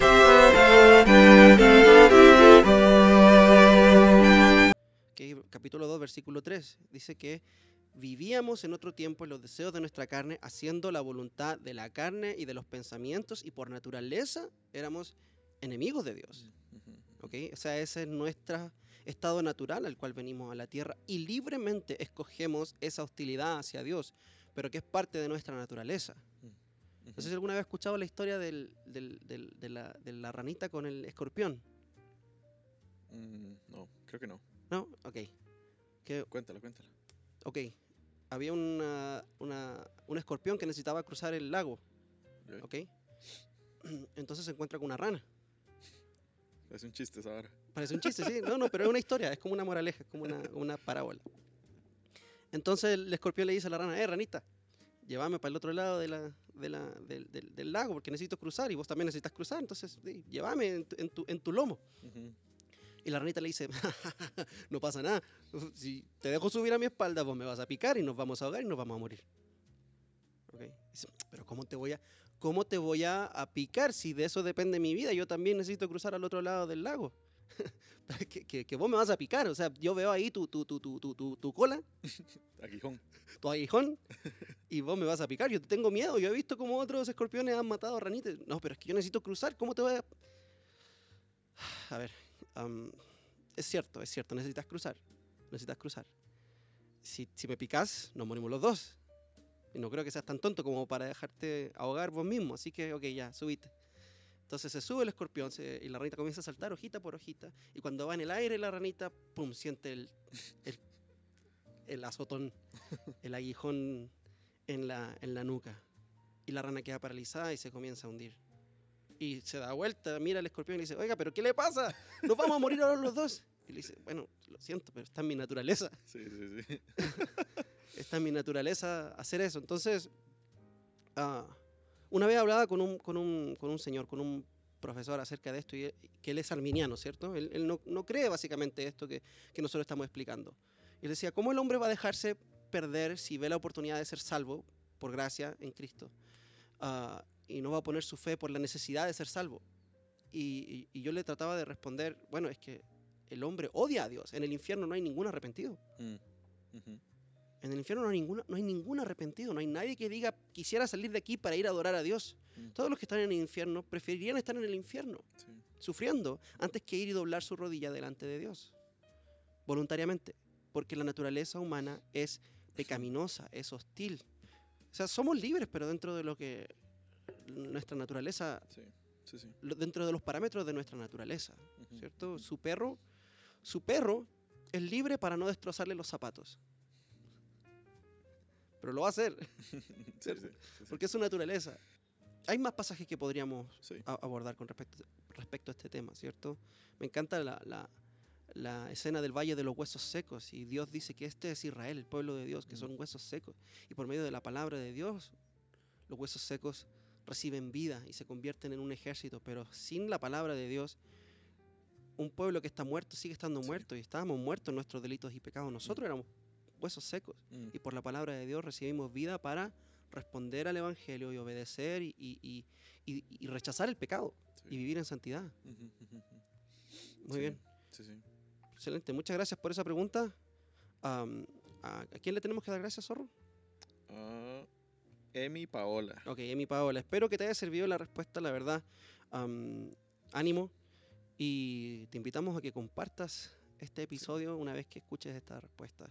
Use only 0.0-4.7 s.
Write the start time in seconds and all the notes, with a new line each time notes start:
0.00 C4 G4 C5 E5
0.25 B3
0.53 A3 A4 F5
1.05 G3 D4 B4 G5
1.56 A3 C4 A4 F5
1.84 B3 D4
2.09 C4 E4 G4 E5
2.37 F4 A4
2.62 G3 G4 B4 D5
4.19 D4 G5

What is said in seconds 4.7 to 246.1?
Que capítulo 2, versículo 3 dice que vivíamos en otro tiempo en los deseos de nuestra carne, haciendo la voluntad de la carne y de los pensamientos, y por naturaleza éramos enemigos de Dios. Ujú, ¿ok? O sea, ese es nuestro estado natural al cual venimos a la tierra y libremente escogemos esa hostilidad hacia Dios, pero que es parte de nuestra naturaleza. No sé si alguna vez has escuchado la historia del- del- del- de, la, de la ranita con el escorpión. Mm, no, creo que no. ¿No? Ok. Que, Cuéntala, cuéntala. ok. Había una, una- un escorpión que necesitaba cruzar el lago. Ok. ¿Ok? Entonces se encuentra con una rana. Es un chiste esa hora. Parece un chiste, sí. No, no, pero es una historia, es como una moraleja, es como una, una parábola. Entonces el escorpión le dice a la rana, eh, ranita, llévame para el otro lado de la, de la- del, del- del lago porque necesito cruzar y vos también necesitas cruzar, entonces sí, llévame en tu, en, tu, en tu lomo. Ujú, Y la ranita le dice, no pasa nada, si te dejo subir a mi espalda, vos me vas a picar y nos vamos a ahogar y nos vamos a morir. ¿Ok? Dice, pero ¿cómo te voy a, cómo te voy a, a picar si de eso depende mi vida? Yo también necesito cruzar al otro lado del lago. que, que- que vos me vas a picar, o sea, yo veo ahí tu, tu, tu, tu, tu, tu, tu cola, Aguijón. tu aguijón, y vos me vas a picar. Yo te tengo miedo, yo he visto cómo otros escorpiones han matado a ranitas. No, pero es que yo necesito cruzar, ¿cómo te voy a...? A ver, es cierto, es cierto, necesitas cruzar, necesitas cruzar. Si, si me picas, nos morimos los dos. Y no creo que seas tan tonto como para dejarte ahogar vos mismo, así que, ok, ya, subite. Entonces se sube el escorpión y la ranita comienza a saltar hojita por hojita. Y cuando va en el aire la ranita, pum, siente el, el, el azotón, el aguijón en la, en la nuca. Y la rana queda paralizada y se comienza a hundir. Y se da vuelta, mira al escorpión y le dice, oiga, ¿pero qué le pasa? Nos vamos a morir ahora los dos. Y le dice, bueno, lo siento, pero está en mi naturaleza. Sí, sí, sí. Está en mi naturaleza hacer eso. Entonces, ah, una vez hablaba con un, con, un, con un señor, con un profesor acerca de esto, y él- que él es arminiano, ¿cierto? Él, él no, no cree básicamente esto que, que nosotros estamos explicando. Y él decía, ¿cómo el hombre va a dejarse perder si ve la oportunidad de ser salvo por gracia en Cristo? ah, y no va a poner su fe por la necesidad de ser salvo. Y, y- y yo le trataba de responder, bueno, es que el hombre odia a Dios. En el infierno no hay ningún arrepentido. Mm, En el infierno no hay, ninguna, no hay ningún arrepentido. No hay nadie que diga, quisiera salir de aquí para ir a adorar a Dios. Mm. Todos los que están en el infierno preferirían estar en el infierno, sí, sufriendo, antes que ir y doblar su rodilla delante de Dios. Voluntariamente. Porque la naturaleza humana es pecaminosa, es hostil. O sea, somos libres, pero dentro de lo que nuestra naturaleza sí, sí, sí. lo- dentro de los parámetros de nuestra naturaleza, ¿cierto? Su perro, su perro es libre para no destrozarle los zapatos. Pero lo va a hacer, porque es su naturaleza. Hay más pasajes que podríamos abordar con respecto, respecto a este tema, ¿cierto? Me encanta la, la- la escena del Valle de los Huesos Secos y Dios dice que este es Israel, el pueblo de Dios, que son huesos secos. Y por medio de la palabra de Dios, los huesos secos reciben vida y se convierten en un ejército, pero sin la palabra de Dios, un pueblo que está muerto sigue estando Sí. muerto y estábamos muertos en nuestros delitos y pecados. Nosotros éramos huesos secos Mm, y por la palabra de Dios recibimos vida para responder al Evangelio y obedecer y, y- y- y- rechazar el pecado sí. y vivir en santidad. Muy Sí, bien, excelente. Muchas gracias por esa pregunta. Am, ¿a, a quién le tenemos que dar gracias, Zorro? Ah, Emi Paola. Ok, Emi Paola. Espero que te haya servido la respuesta, la verdad. Ánimo y te invitamos a que compartas este episodio una vez que escuches esta respuesta.